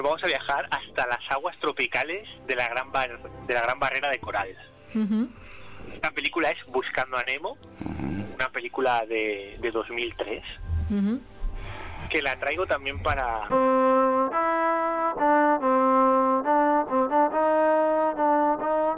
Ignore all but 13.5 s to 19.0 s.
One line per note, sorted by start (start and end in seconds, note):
13.50 14.31 C4
14.31 15.16 E4
15.18 15.60 D4
15.60 16.43 C4
16.43 16.86 D4
16.88 17.09 C4
17.09 17.30 D4
17.31 18.16 D#4
18.16 18.58 D4
18.60 18.97 D#4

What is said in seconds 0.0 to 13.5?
vamos a viajar hasta las aguas tropicales de la gran, bar- de la gran barrera de coral. Ujú. Esta película es Buscando a Nemo, una película de, de 2003, Ujú. que la traigo también para